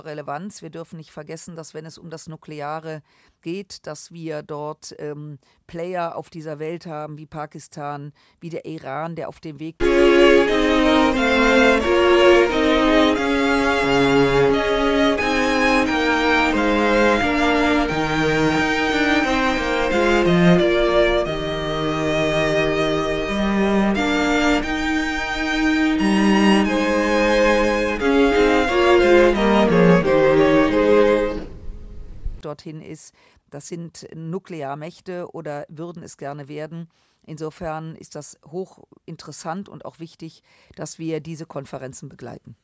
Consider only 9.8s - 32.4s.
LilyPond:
<<
  \new Staff \with { instrumentName = "violin" } { \time 4/4 \tempo 4 = 89 cis''4 dis''4 f''4 cis''4 | dis''4 f''2 dis''4 | gis''4 g''4 f''2 | g''2. f''8 dis''8 |
d''4 dis''2.~ | dis''4 f''4 g''2 | ais''4 gis''2 f''4~ | f''4 dis''8 cis''8 c''8 cis''8 c''4 | }
  \new Staff \with { instrumentName = "violin" } { \time 4/4 gis'4. ais'8 c''4 ais'4~ | ais'8 gis'2.~ gis'8~ | gis'4 ais'4 c''4 ais'4~ | ais'2 c''2 |
ais'1~ | ais'1~ | ais'4 c''2 gis'4 | cis''8 c''8 ais'8 gis'8 g'4 gis'4 | }
  \new Staff \with { instrumentName = "viola" } { \time 4/4 f'4 dis'4 c'4 f'4 | dis'4 cis'2. | dis'2. d'4 | dis'2. f'4~ |
f'4 g'2.~ | g'4 d'4 dis'2~ | dis'2. cis'8 dis'8 | f'4 ais4 dis'2 | }
  \new Staff \with { instrumentName = "cello" } { \time 4/4 cis'4 c'4 a4 ais4 | c'4 cis'4 cis4 cis'4 | c'4 ais4 gis4 ais4 | dis4 dis'8 d'8 c'8 ais8 gis8 f8 |
ais4 dis2. | g4 ais4 dis'2 | g4 gis2 cis'8 c'8 | ais8 gis8 g8 f8 dis4 gis4 | }
>>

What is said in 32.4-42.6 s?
dorthin ist. Das sind Nuklearmächte oder würden es gerne werden. Insofern ist das hochinteressant und auch wichtig, dass wir diese Konferenzen begleiten.